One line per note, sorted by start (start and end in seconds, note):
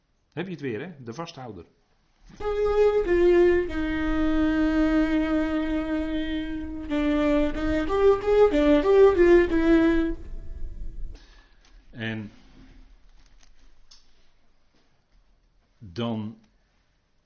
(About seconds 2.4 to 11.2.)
2.40 3.05 G#4
3.05 3.68 F4
3.68 6.89 D#4
6.89 7.53 D4
7.55 7.87 D#4
7.88 8.20 G4
8.22 8.51 G#4
8.51 8.83 D4
8.83 9.15 G4
9.15 9.47 F4
9.50 10.14 E4